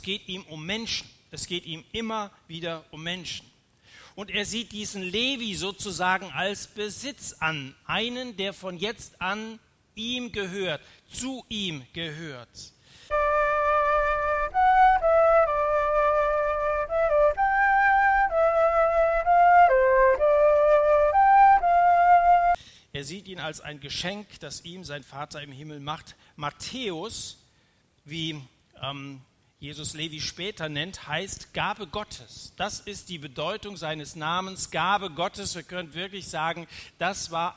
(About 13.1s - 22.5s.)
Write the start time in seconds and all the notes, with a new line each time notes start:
13.10 D5
14.52 F#5
15.00 E5
15.46 D5
16.88 E5
17.09 D5
17.36 G5
18.29 E5
19.24 F5
19.69 C5
20.18 D5
21.12 G5
21.60 F5